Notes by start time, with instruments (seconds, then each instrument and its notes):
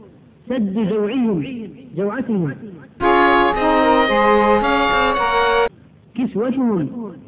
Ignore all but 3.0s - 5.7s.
3.00 cello C#4, saxophone F4 G#4, oboe C#5
3.54 cello C4, saxophone D#4, oboe D#5
3.81 saxophone A#4
4.07 cello G#3, saxophone G#4 C5
4.61 cello C#4, saxophone C#5, oboe F5
4.92 cello C4
5.14 cello A#3, saxophone A#4, oboe F#5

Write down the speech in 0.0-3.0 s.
سد جوعهم. جوعتهم.